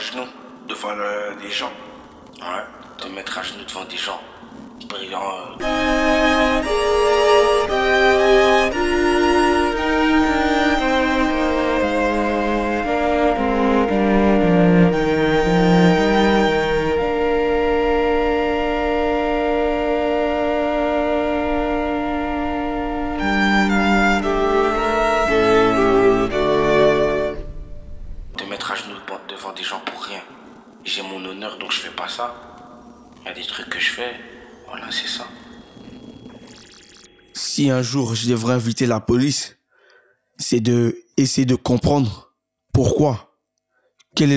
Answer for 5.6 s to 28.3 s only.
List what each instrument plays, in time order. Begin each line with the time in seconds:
5.60 cello C4, viola D#4, violin D#5 G#5
6.62 cello A#3, viola G#4, violin D5 A#5
7.67 cello C4, viola G4, violin D#5 G5
8.18 violin G#5
8.70 cello D4, viola F4, violin A#4 A#5
9.72 cello D#4, viola D#4, violin G5
10.27 cello D4
10.78 cello C4, violin C5
11.29 cello A#3
11.81 cello G#3, violin F5
12.84 cello A#3, viola D4, violin A#4
13.36 cello G#3, viola C4
13.88 cello G3, viola D4
14.42 cello F3
14.91 cello D#3, viola D#4, violin G5
15.44 cello F3
15.97 cello G3
16.47 cello D#3
16.97 cello A#3, viola D4, violin F5
23.18 cello G3, violin G5
23.69 violin F5
24.22 cello A3, violin G4 E5
24.76 violin A#4
25.25 cello A2, viola C#4, violin A4
25.76 violin G4
26.30 cello D3, viola A3, violin F#4 D5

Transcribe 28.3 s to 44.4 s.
te mettre à genoux devant des gens pour rien. J'ai mon honneur donc je fais pas ça. Il y a des trucs que je fais. Voilà, c'est ça. Si un jour je devrais inviter la police, c'est de essayer de comprendre pourquoi. Quel est